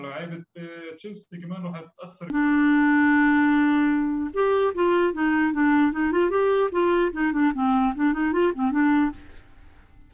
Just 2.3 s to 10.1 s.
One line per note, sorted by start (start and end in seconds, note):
2.30 4.30 D4
4.33 4.73 G4
4.74 5.13 F4
5.13 5.53 D#4
5.53 5.92 D4
5.92 6.11 D#4
6.11 6.30 F4
6.30 6.70 G4
6.71 7.11 F4
7.12 7.32 D#4
7.32 7.52 D4
7.54 7.94 C4
7.95 8.12 D4
8.12 8.32 D#4
8.32 8.52 F4
8.54 8.71 C4
8.71 9.11 D4